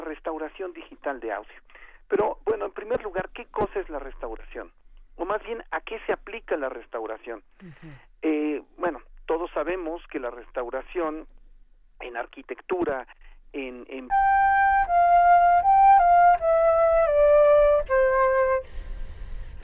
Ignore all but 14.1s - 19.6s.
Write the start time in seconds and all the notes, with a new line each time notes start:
14.10 G5
14.86 F5
15.62 G5
15.99 F5
16.40 E5
17.07 D5
17.88 C5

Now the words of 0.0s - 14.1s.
restauración digital de audio. Pero bueno, en primer lugar, ¿qué cosa es la restauración? O más bien, ¿a qué se aplica la restauración? Eh, bueno, todos sabemos que la restauración en arquitectura, en, en